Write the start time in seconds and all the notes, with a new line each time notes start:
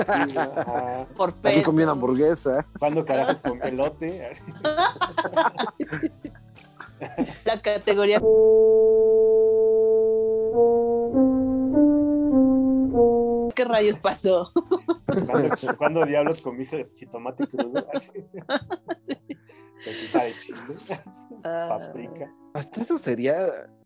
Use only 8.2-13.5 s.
8.20 A3
10.52 A#3
11.13 C4
11.72 D4
12.30 C4
12.93 A#3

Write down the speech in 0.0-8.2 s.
fibra. Ah, Por Aquí peso. comí una hamburguesa. ¿Cuándo carajos con elote? La categoría